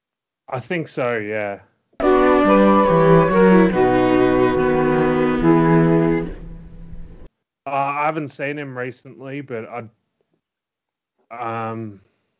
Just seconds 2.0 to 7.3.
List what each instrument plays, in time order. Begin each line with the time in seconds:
2.00 cello B3, viola D4, saxophone F#4, flute D5
2.43 cello G3, saxophone B4
2.84 cello E3, viola G4, flute C#5
3.28 cello F#3, viola F#4, saxophone A#4
3.51 viola E4
3.71 cello B2, viola D#4, saxophone F#4, flute B4
4.55 cello D#3, viola B3
5.39 cello E3, saxophone E4, flute G#4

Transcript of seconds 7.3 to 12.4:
uh, I haven't seen him recently, but I, um,